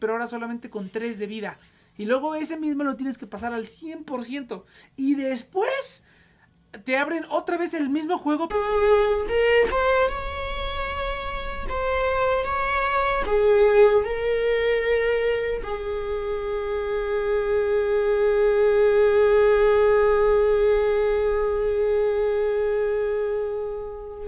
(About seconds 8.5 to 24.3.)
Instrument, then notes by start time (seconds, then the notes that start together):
viola
8.50 G#4
9.28 A#4
9.70 C5
10.09 C#5
11.68 C5
12.44 C#5
13.25 G#4
14.04 A#4
15.63 G#4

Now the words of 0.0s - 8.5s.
Pero ahora solamente con 3 de vida. Y luego ese mismo lo tienes que pasar al 100%. Y después te abren otra vez el mismo juego.